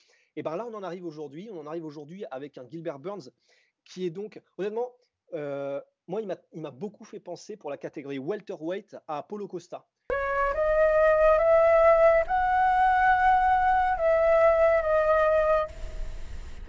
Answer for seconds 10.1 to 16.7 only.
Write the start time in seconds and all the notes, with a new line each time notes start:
10.10 C#5
10.53 D#5
11.38 E5
12.27 F#5
13.97 E5
14.82 D#5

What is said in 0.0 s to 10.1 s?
et bien là, on en arrive aujourd'hui. On en arrive aujourd'hui avec un Gilbert Burns qui est donc, honnêtement, euh, moi, il m'a beaucoup fait penser pour la catégorie welterweight à Apollo Costa.